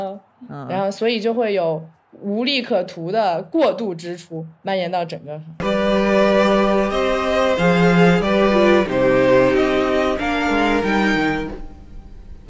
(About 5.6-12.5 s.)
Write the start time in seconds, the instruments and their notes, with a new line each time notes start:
5.60 cello G3, viola G4, violin B4 D5
6.89 cello C4, violin C5 D#5
7.57 cello F3, viola G#4, violin F5
8.20 cello G3, viola G4, violin B4 D5
8.52 viola F4
8.86 cello C3, viola D#4, violin G4 C5
9.52 cello C4, violin D#5
10.18 cello A#3, viola D4, violin A#4 F5
10.49 cello G#3
10.83 cello G3, viola D#4, violin G5
11.15 cello D#3